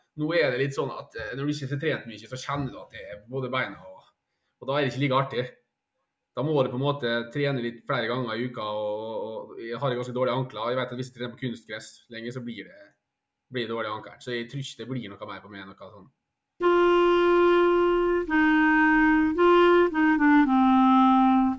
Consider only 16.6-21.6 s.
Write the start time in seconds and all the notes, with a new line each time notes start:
16.61 F4
18.27 D#4
19.34 F4
19.90 D#4
20.17 D4
20.45 C4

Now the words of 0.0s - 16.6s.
Nå er det litt sånn at når du ikke får trent mye, så kjenner du at det er både beina og Og da er det ikke like artig. Da må du på en måte trene litt flere ganger i uka. og, og Jeg har ganske dårlige ankler. Jeg vet at Hvis jeg trener på kunstgress lenge, så blir det, blir det dårlig ankel. Så jeg tror ikke det blir noe mer på meg. noe sånn.